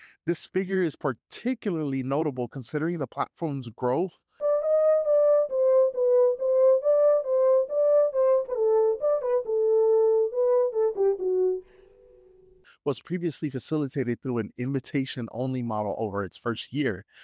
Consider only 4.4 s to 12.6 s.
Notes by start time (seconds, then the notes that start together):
4.40 D5
4.61 D#5
5.05 D5
5.49 C5
5.94 B4
6.38 C5
6.81 D5
7.23 C5
7.69 D5
8.12 C5
8.48 B4
8.55 A4
9.00 D5
9.21 B4
9.45 A4
10.32 B4
10.72 A4
10.96 G4
11.19 F#4